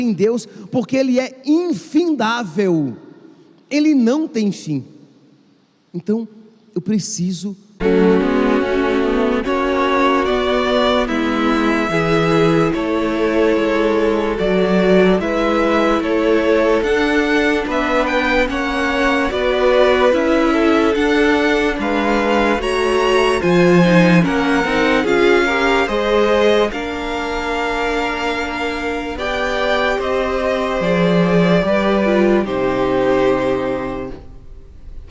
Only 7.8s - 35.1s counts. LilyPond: <<
  \new Staff \with { instrumentName = "violin" } { \time 4/4 \tempo 4 = 73 fis'2 cis''4 d''4 | e''2 cis''2 | d''4 e''4 cis''4 fis''4 | e''8 g''8 fis''4 d''4 e''4 |
fis''4 f''4 ais''4 gis''4 | fis''4 f''4 dis''4 f''4~ | f''2 g''4 dis''4 | d''2 c''2 | }
  \new Staff \with { instrumentName = "violin" } { \time 4/4 cis'2 fis'2 | e'4 gis'4 a'2~ | a'4 b'4 a'2 | b'4 cis''4 b'4. a'8~ |
a'4 b'4 cis''4 c''4 | ais'4 gis'8 ais'8 c''4 ais'4~ | ais'2 d''4 c''4~ | c''4 b'4 g'2 | }
  \new Staff \with { instrumentName = "viola" } { \time 4/4 a8 b8 cis'8 b8 cis'4 b4~ | b4 e'2. | fis'4 e'2 d'4~ | d'4 cis'4 fis'4 e'4 |
d'2 fis'4 f'8 dis'8 | cis'8 dis'8 f'8 g'8 gis'4 d'4~ | d'2 g'2 | gis'4 g'8 f'8 dis'2 | }
  \new Staff \with { instrumentName = "cello" } { \time 4/4 fis8 gis8 a4 ais4 b4 | gis4 e4 a4 gis4 | fis4 gis4 a4 d'4 | b4 ais4 b4 cis'4 |
d'4 gis4 a4 f4 | ais8 c'8 cis'4 gis4 ais4~ | ais2 b4 c'4 | f4 g4 c2 | }
>>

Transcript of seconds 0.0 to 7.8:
em Deus, porque Ele é infindável, Ele não tem fim. Então, eu preciso